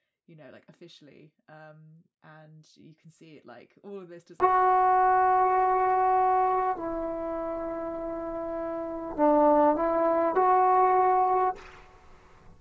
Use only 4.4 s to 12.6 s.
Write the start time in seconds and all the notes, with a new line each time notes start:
4.40 F#4
6.77 E4
9.16 D4
9.76 E4
10.35 F#4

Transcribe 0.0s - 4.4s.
You know, like officially, um, and you can see it like all of this just